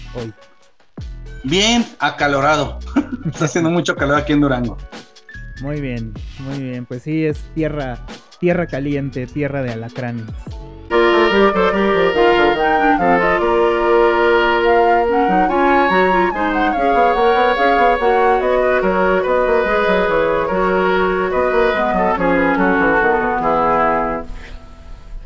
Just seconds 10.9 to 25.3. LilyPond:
<<
  \new Staff \with { instrumentName = "flute" } { \time 4/4 \tempo 4 = 144 d''2. f''4 | g''4 f''8 dis''8 d''2~ | d''4 f''4 fis''4 gis''4 | ais''4 gis''8 fis''8 f''4 fis''4 |
f''4 fis''4 dis''4 cis''4 | dis''2 cis''2~ | cis''4 dis''2 cis''8 b'8 | a'2 gis'2 | }
  \new Staff \with { instrumentName = "oboe" } { \time 4/4 ais'4. c''8 ais'2~ | ais'4 a'4 ais'2~ | ais'2. cis''4~ | cis''4 c''4 cis''2~ |
cis''2~ cis''8 b'8 ais'4 | b'2. ais'4~ | ais'4 b'4. a'8 gis'4 | fis'2 e'2 | }
  \new Staff \with { instrumentName = "clarinet" } { \time 4/4 f'4 g'8 a'8 g'4 f'4 | dis'8 d'8 c'8 f'2~ f'8~ | f'2 cis'8 dis'8 f'4 | fis'8 f'8 dis'4 gis'4 ais'4 |
gis'4 fis'2.~ | fis'4 gis'2 fis'4~ | fis'2 b4 cis'4~ | cis'4 b2. | }
  \new Staff \with { instrumentName = "bassoon" } { \time 4/4 ais8 a8 g8 fis8 g8 f8 dis8 d8 | dis4 f4 ais2~ | ais2~ ais8 fis8 cis'4 | fis4 gis4 cis'8 b8 ais8 b8 |
cis'8 b8 ais4 b4 fis4 | b8 ais8 gis8 fis8 e4 fis4~ | fis4 b8 ais8 gis8 fis8 f4 | fis8 e8 dis8 b,8 e2 | }
>>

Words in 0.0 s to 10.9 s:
hoy? Bien, acalorado. Está haciendo mucho calor aquí en Durango. Muy bien, muy bien. Pues sí, es tierra, tierra caliente, tierra de alacranes.